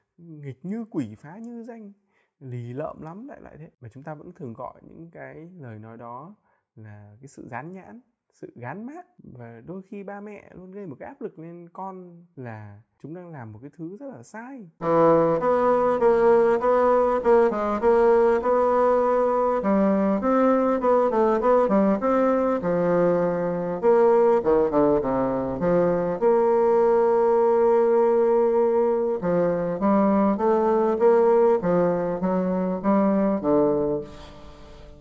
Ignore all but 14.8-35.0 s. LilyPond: \new Staff \with { instrumentName = "bassoon" } { \time 4/4 \tempo 4 = 100 e4 b4 ais4 b4 | ais8 gis8 ais4 b2 | g4 c'4 b8 a8 b8 g8 | c'4 f2 ais4 |
dis8 d8 c4 f4 ais4~ | ais1 | f4 g4 a4 ais4 | f4 fis4 g4 d4 | }